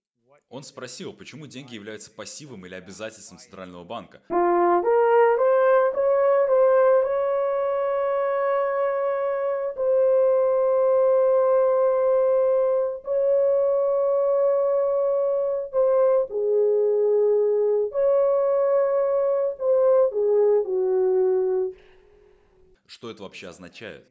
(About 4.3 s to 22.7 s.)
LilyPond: \new Staff \with { instrumentName = "horn" } { \time 4/4 \tempo 4 = 110 f'4 ais'4 c''4 cis''4 | c''4 cis''2.~ | cis''2 c''2~ | c''1 |
cis''1~ | cis''4 c''4 gis'2~ | gis'4 cis''2. | c''4 gis'4 fis'2 | }